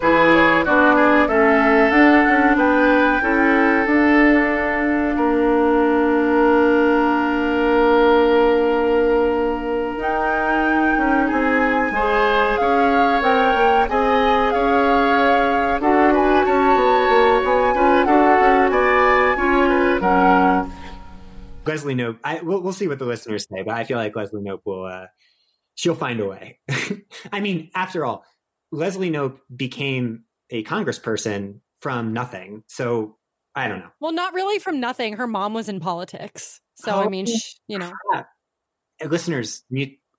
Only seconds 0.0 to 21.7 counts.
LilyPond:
<<
  \new Staff \with { instrumentName = "flute" } { \time 4/4 \tempo 4 = 93 b'8 cis''8 d''4 e''4 fis''4 | g''2 f''2~ | f''1~ | f''2.~ f''8 g''8~ |
g''4. gis''2 f''8~ | f''8 g''4 gis''4 f''4.~ | f''8 fis''8 gis''8 a''4. gis''4 | fis''4 gis''2 fis''4 | }
  \new Staff \with { instrumentName = "oboe" } { \time 4/4 gis'4 fis'8 gis'8 a'2 | b'4 a'2. | ais'1~ | ais'1~ |
ais'4. gis'4 c''4 cis''8~ | cis''4. dis''4 cis''4.~ | cis''8 a'8 b'8 cis''2 b'8 | a'4 d''4 cis''8 b'8 ais'4 | }
  \new Staff \with { instrumentName = "clarinet" } { \time 4/4 e'4 d'4 cis'4 d'4~ | d'4 e'4 d'2~ | d'1~ | d'2.~ d'8 dis'8~ |
dis'2~ dis'8 gis'4.~ | gis'8 ais'4 gis'2~ gis'8~ | gis'8 fis'2. f'8 | fis'2 f'4 cis'4 | }
  \new Staff \with { instrumentName = "bassoon" } { \time 4/4 e4 b4 a4 d'8 cis'8 | b4 cis'4 d'2 | ais1~ | ais2.~ ais8 dis'8~ |
dis'4 cis'8 c'4 gis4 cis'8~ | cis'8 c'8 ais8 c'4 cis'4.~ | cis'8 d'4 cis'8 b8 ais8 b8 cis'8 | d'8 cis'8 b4 cis'4 fis4 | }
>>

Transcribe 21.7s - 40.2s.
Leslie Knope. I we'll, we'll see what the listeners say, but I feel like Leslie Knope will. Uh, she'll find a way. I mean, after all, Leslie Knope became a congressperson from nothing. So I don't know. Well, not really from nothing. Her mom was in politics. So, I mean, Oh. sh- you know. Uh, listeners, you,